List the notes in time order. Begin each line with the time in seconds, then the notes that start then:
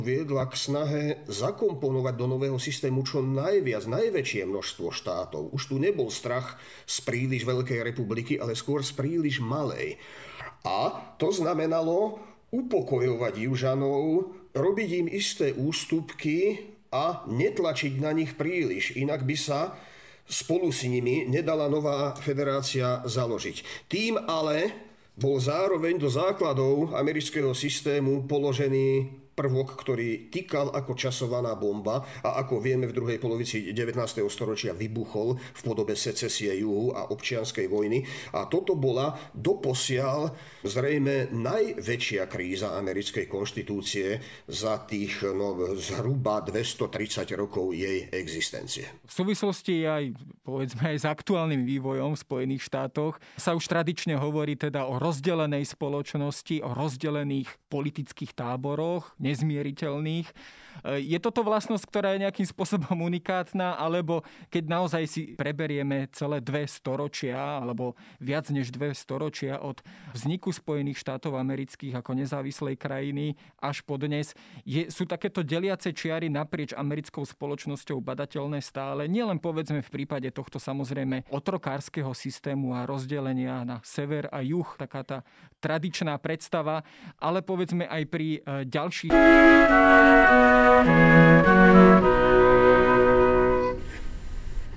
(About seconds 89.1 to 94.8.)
89.10 C#4 E4 G#4 E5
89.66 A#3 C#4 F#4
90.26 B3 D#5
90.84 E3 G#4 C#5
91.44 F#3 A#3 F#4
91.72 E4
92.00 B2 F#3 D#4 B4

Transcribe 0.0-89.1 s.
viedla k snahe zakomponovať do nového systému čo najviac, najväčšie množstvo štátov. Už tu nebol strach z príliš veľkej republiky, ale skôr z príliš malej. A to znamenalo upokojovať južanov, robiť im isté ústupky a netlačiť na nich príliš, inak by sa spolu s nimi nedala nová federácia založiť. Tým ale bol zároveň do základov amerického systému položený prvok, ktorý týkal ako časovaná bomba a ako vieme v druhej polovici 19. storočia vybuchol v podobe secesie juhu a občianskej vojny. A toto bola doposiaľ zrejme najväčšia kríza americkej konštitúcie za tých no, zhruba 230 rokov jej existencie. V súvislosti aj povedzme aj s aktuálnym vývojom v Spojených štátoch sa už tradične hovorí teda o rozdelenej spoločnosti, o rozdelených politických táboroch, nezmieriteľných. E, je toto vlastnosť, ktorá je nejakým spôsobom unikátna, alebo keď naozaj si preberieme celé dve storočia, alebo viac než dve storočia od vzniku Spojených štátov amerických ako nezávislej krajiny až po dnes, je, sú takéto deliace čiary naprieč americkou spoločnosťou badateľné stále, nielen povedzme v prípade tohto samozrejme otrokárskeho systému a rozdelenia na sever a juh, taká tá tradičná predstava, ale povedzme aj pri e, ďalších